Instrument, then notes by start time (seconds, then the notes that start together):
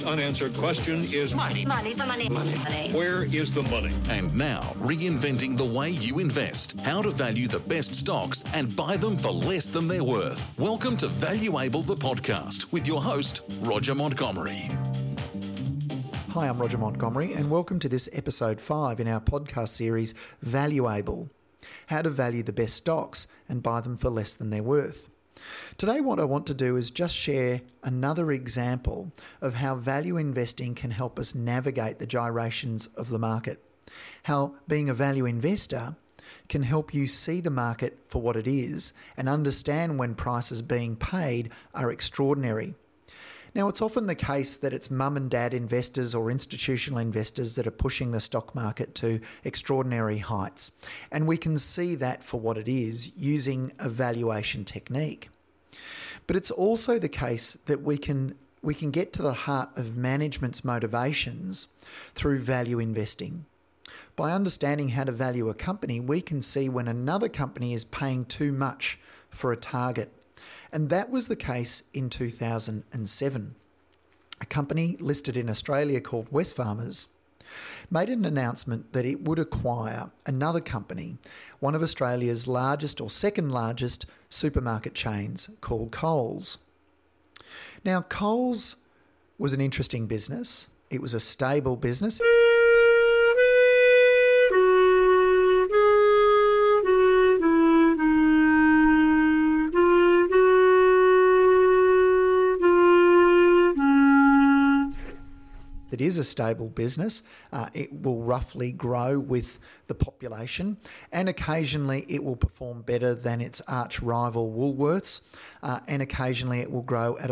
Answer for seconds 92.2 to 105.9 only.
clarinet
92.20 A#4
93.35 B4
94.51 F#4
95.69 G#4
96.83 F#4
97.39 E4
97.95 D#4
99.73 F4
100.28 F#4
102.59 F4
103.74 C#4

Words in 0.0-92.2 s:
unanswered question is money, Money, the money, money, money. where is the money? And now, reinventing the way you invest, how to value the best stocks and buy them for less than they're worth. Welcome to Valuable the podcast with your host, Roger Montgomery. Hi, I'm Roger Montgomery, and welcome to this episode 5 in our podcast series, Valuable How to Value the Best Stocks and Buy Them for Less Than They're Worth. Today, what I want to do is just share another example of how value investing can help us navigate the gyrations of the market. How being a value investor can help you see the market for what it is and understand when prices being paid are extraordinary. Now, it's often the case that it's mum and dad investors or institutional investors that are pushing the stock market to extraordinary heights. And we can see that for what it is using a valuation technique. But it's also the case that we can we can get to the heart of management's motivations through value investing. By understanding how to value a company, we can see when another company is paying too much for a target. And that was the case in 2007. A company listed in Australia called Wesfarmers made an announcement that it would acquire another company, one of Australia's largest or second largest supermarket chains called Coles. Now, Coles was an interesting business. It was a stable business.